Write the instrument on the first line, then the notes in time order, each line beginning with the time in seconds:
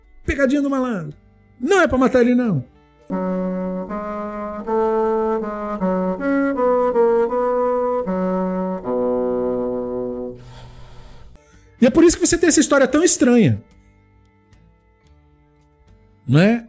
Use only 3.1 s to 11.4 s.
bassoon
3.10 F#3
3.88 G#3
4.65 A3
5.40 G#3
5.79 F#3
6.18 C#4
6.55 B3
6.93 A#3
7.27 B3
8.05 F#3
8.82 B2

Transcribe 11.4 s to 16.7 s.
E é por isso que você tem essa história tão estranha. Né?